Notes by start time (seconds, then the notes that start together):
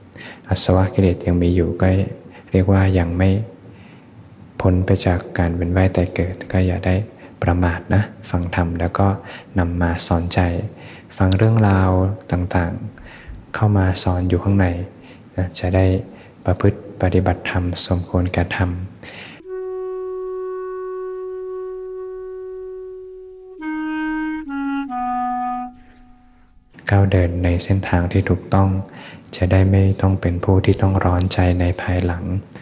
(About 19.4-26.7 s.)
19.40 F#4
23.59 D#4
24.45 C#4
24.87 B3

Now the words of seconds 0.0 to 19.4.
อสวะกิเลสยังมีอยู่ก็เรียกว่ายังไม่พ้นไปจากการเป็นว่ายแต่เกิดก็อย่าได้ประมาทนะฟังธรรมแล้วก็นำมาสอนใจฟังเรื่องราวต่างๆ เข้ามาสอนอยู่ข้างในนะจะได้ประพฤติปฏิบัติธรรม สมควรกระทำ